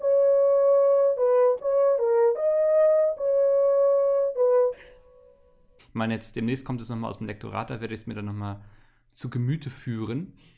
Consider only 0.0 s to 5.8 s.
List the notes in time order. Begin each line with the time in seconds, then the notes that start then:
0.00 C#5
1.17 B4
1.61 C#5
1.99 A#4
2.35 D#5
3.17 C#5
4.35 B4